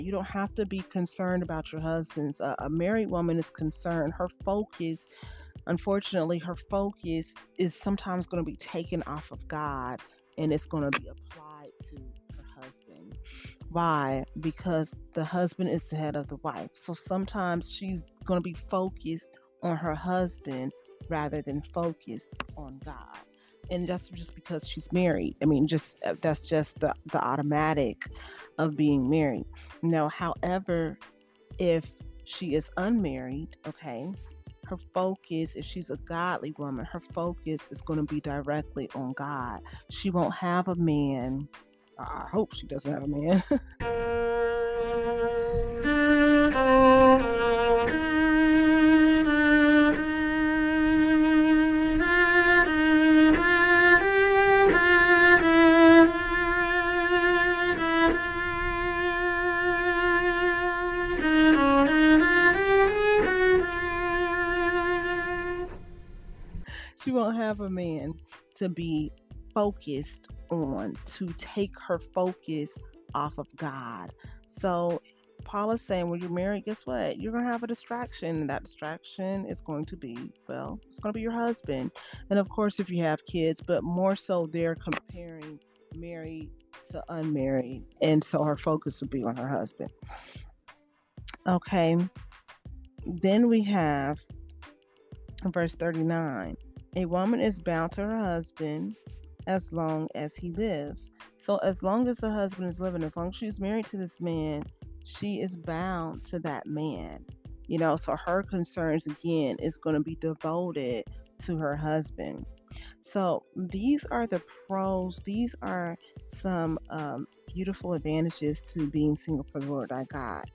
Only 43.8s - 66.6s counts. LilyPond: \new Staff \with { instrumentName = "cello" } { \time 4/4 \tempo 4 = 88 ais2. d'4 | c'4 ais4 dis'2 | d'4 dis'2. | f'4 dis'4 f'4 g'4 |
f'4 e'4 f'2~ | f'8 e'8 f'2.~ | f'4. dis'8 cis'8 dis'8 f'8 g'8 | gis'8 fis'8 f'2. | }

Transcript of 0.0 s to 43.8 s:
You don't have to be concerned about your husband's. A married woman is concerned. Her focus unfortunately, her focus is sometimes going to be taken off of God and it's going to be applied to her husband. Why? Because the husband is the head of the wife. So sometimes she's going to be focused on her husband rather than focused on God. And that's just because she's married. I mean, just uh, that's just the, the automatic of being married. Now, however, if she is unmarried, okay, her focus, if she's a godly woman, her focus is going to be directly on God. She won't have a man. I hope she doesn't have a man.